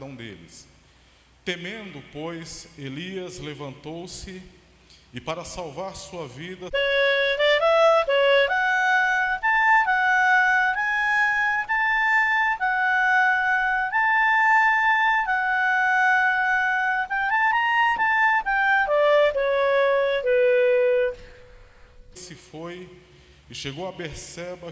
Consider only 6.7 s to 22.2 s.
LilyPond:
\new Staff \with { instrumentName = "clarinet" } { \time 4/4 \tempo 4 = 133 cis''4. d''8 e''4 cis''4 | fis''2 a''4 fis''4~ | fis''4 gis''2 a''4~ | a''4 fis''2. |
a''2. fis''4~ | fis''2. g''8 a''8 | ais''4 a''4 g''4 d''4 | cis''2 b'2 | }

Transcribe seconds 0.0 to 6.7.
um deles. Temendo, pois, Elias levantou-se e para salvar sua vida